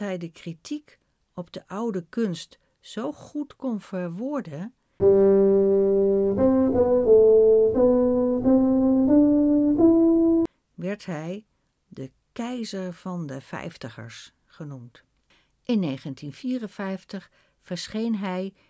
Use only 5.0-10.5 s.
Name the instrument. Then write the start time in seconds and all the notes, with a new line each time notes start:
tuba
5.00 G3
6.37 C4
6.74 B3
7.05 A3
7.74 B3
8.44 C4
9.07 D4
9.78 E4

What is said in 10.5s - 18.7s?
werd hij de keizer van de vijftigers genoemd. In 1954 verscheen hij